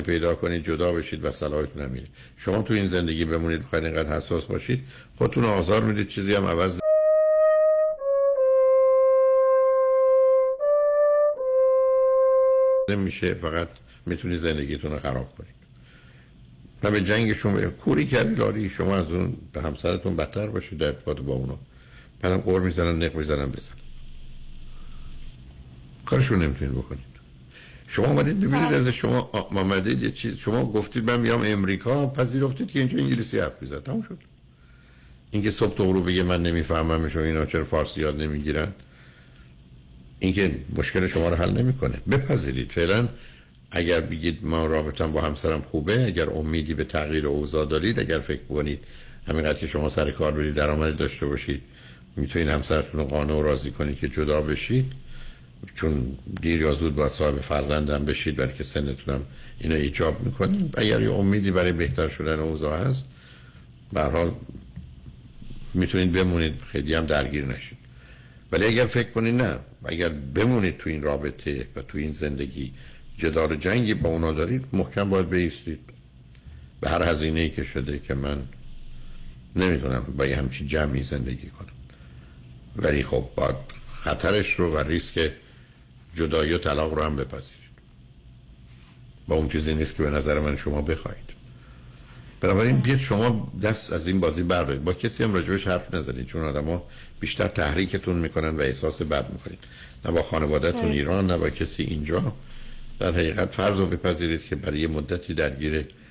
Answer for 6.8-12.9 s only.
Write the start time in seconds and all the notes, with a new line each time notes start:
6.80 D#5
7.97 C#5
8.35 C5
10.59 D5
11.36 C5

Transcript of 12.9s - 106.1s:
نمیشه. فقط می‌تونید زندگیتون رو خراب کنید و به جنگشون به کوری کردی لاری شما از اون به همسرتون بدتر باشید در ارتباط با اونا. بعدم قور می‌زنن نق می‌زنن بزن کارشون نمی‌تونید بکنید. شما آمدید ببینید از شما آمدید یه چیز شما گفتید من میام امریکا پذیرفتید که اینجا انگلیسی حرف می‌زد. تموم شد. اینکه صبح تو غروب بگه من نمیفهممش و اینا چرا فارسی یاد نمی‌گیرن اینکه مشکل شما رو حل نمی‌کنه. بپذیرید. فعلا اگر بگید ما رابطم با همسرم خوبه اگر امیدی به تغییر اوضاع دارید اگر فکر کنید همینقدر که شما سر کار برید درآمدی داشته باشید می‌تونید همسرتون رو قانع و راضی کنید که جدا بشید. چون دیر یا زود باید صاحب فرزندم بشید برای که سنتونم اینو ایجاب می‌کنید اگر یه امیدی برای بهتر شدن اوضاع هست به حال می‌تونید بمونید خیلی هم درگیر نشید. ولی اگر فکر کنید نه اگر بمونید تو این رابطه و تو این زندگی جدال و جنگی با اونا دارید محکم باید بیستید. به هر هزینه ای که شده که من نمی‌دونم با یه همچین جمعی زندگی کنم. ولی خب باید خطرش رو و ریسک جدایی و طلاق رو هم بپذیرید. با اون چیزی نیست که به نظر من شما بخواید بنابراین بیاد شما دست از این بازی بردارید با کسی هم راجبش حرف نزنید چون آدما بیشتر تحریکتون می‌کنن و احساس بد می‌کنید. نه با خانوادهتون خیلی. ایران نه با کسی اینجا. در حقیقت فرض رو بپذیرید که برای مدتی درگیر